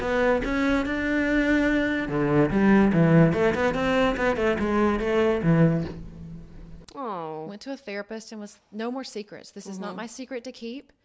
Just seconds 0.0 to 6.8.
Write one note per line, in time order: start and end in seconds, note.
0.00 0.42 B3
0.44 0.85 C#4
0.85 2.08 D4
2.08 2.50 D3
2.50 2.91 G3
2.92 3.33 E3
3.33 3.54 A3
3.54 3.74 B3
3.74 4.16 C4
4.16 4.36 B3
4.36 4.57 A3
4.59 4.99 G#3
4.99 5.41 A3
5.42 5.84 E3